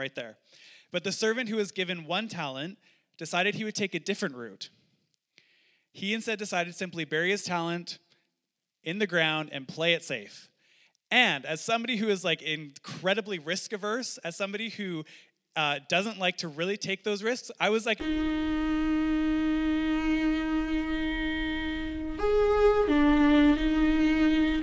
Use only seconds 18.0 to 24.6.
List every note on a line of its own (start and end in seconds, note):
18.00 22.19 D#4
22.19 22.88 G#4
22.88 23.56 D4
23.56 24.61 D#4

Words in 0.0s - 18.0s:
right there. But the servant who was given one talent decided he would take a different route. He instead decided to simply bury his talent in the ground and play it safe. And as somebody who is like incredibly risk averse, as somebody who uh, doesn't like to really take those risks, I was like,